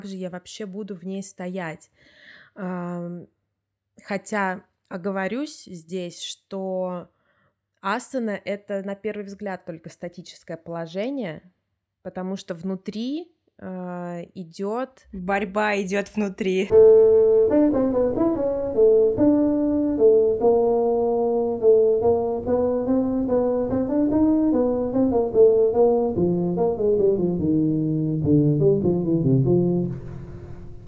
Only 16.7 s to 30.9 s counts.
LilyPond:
\new Staff \with { instrumentName = "tuba" } { \time 4/4 \tempo 4 = 146 a2 d'8 c'8 b8 e'8 | cis'4 a4 d'2 | a4 ais2. | a4 ais4 b4 c'4 |
b4 c'8 d'8 dis'4 b4 | c'8 ais8 a4 ais4 f4 | ais8 gis8 g8 f8 dis2 | d4 g8 f8 e8 c8 f4 | }